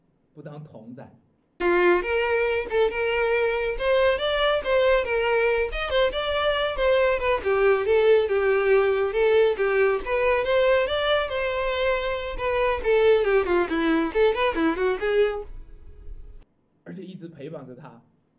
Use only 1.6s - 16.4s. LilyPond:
\new Staff \with { instrumentName = "violin" } { \time 4/4 \tempo 4 = 139 f'4 ais'4. a'8 ais'4~ | ais'4 c''4 d''4 c''4 | ais'4. dis''8 c''8 d''4. | c''4 b'8 g'4 a'4 g'8~ |
g'4. a'4 g'4 b'8~ | b'8 c''4 d''4 c''4.~ | c''4 b'4 a'4 g'8 f'8 | e'4 a'8 b'8 e'8 fis'8 gis'4 | }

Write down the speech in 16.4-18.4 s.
而且一直陪伴着他